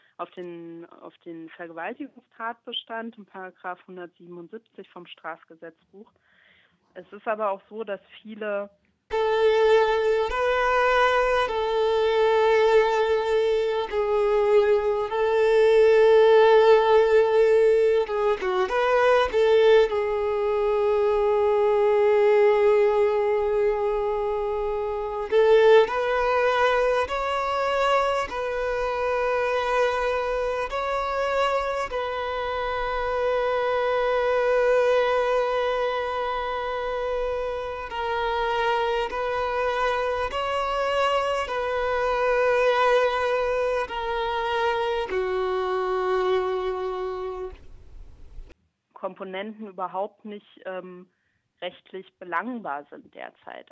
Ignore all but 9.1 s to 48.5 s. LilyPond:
\new Staff \with { instrumentName = "violin" } { \time 4/4 \tempo 4 = 50 a'4 b'4 a'2 | gis'4 a'2~ a'8 gis'16 fis'16 | b'8 a'8 gis'2.~ | gis'4. a'8 b'4 cis''4 |
b'2 cis''4 b'4~ | b'1 | ais'4 b'4 cis''4 b'4~ | b'4 ais'4 fis'2 | }